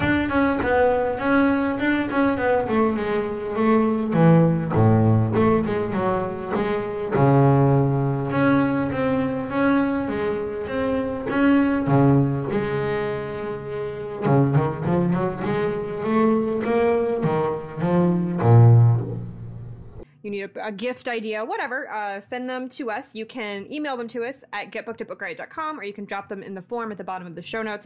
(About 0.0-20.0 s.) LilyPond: \new Staff \with { instrumentName = "double bass" } { \time 4/4 \tempo 4 = 101 d'8 cis'8 b4 cis'4 d'8 cis'8 | b8 a8 gis4 a4 e4 | a,4 a8 gis8 fis4 gis4 | cis2 cis'4 c'4 |
cis'4 gis4 c'4 cis'4 | cis4 gis2. | cis8 dis8 f8 fis8 gis4 a4 | ais4 dis4 f4 ais,4 | }